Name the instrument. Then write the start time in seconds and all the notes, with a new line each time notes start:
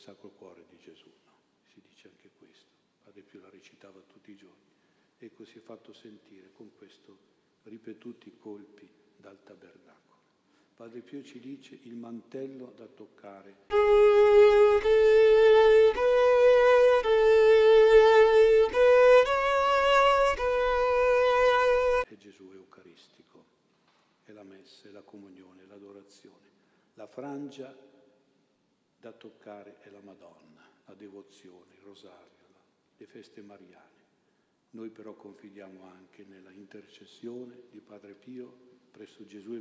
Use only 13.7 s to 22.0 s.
violin
13.70 G#4
14.83 A4
15.95 B4
17.03 A4
18.73 B4
19.25 C#5
20.37 B4